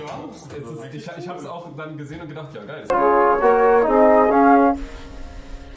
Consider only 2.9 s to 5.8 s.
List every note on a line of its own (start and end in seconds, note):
2.90 3.35 C#3
2.90 3.37 F4
2.90 3.86 C#5
2.96 3.40 G#4
3.40 3.86 A#3
3.40 3.82 F#4
3.40 3.84 A#4
3.82 4.30 C4
3.82 4.27 D#4
3.82 4.75 G#4
3.82 4.30 D#5
4.30 4.75 C#4
4.30 4.76 F5